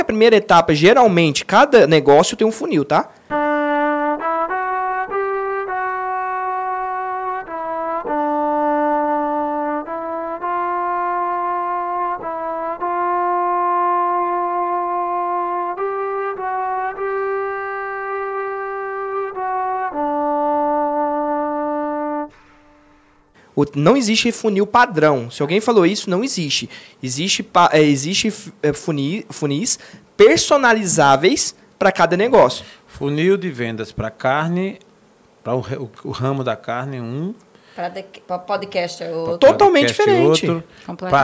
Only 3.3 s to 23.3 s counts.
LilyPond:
\new Staff \with { instrumentName = "trombone" } { \time 4/4 \tempo 4 = 101 d'4. e'8 fis'4 g'4 | fis'2. e'4 | d'2. e'4 | f'2. e'4 |
f'1~ | f'4 g'4 fis'4 g'4~ | g'2. fis'4 | d'1 | }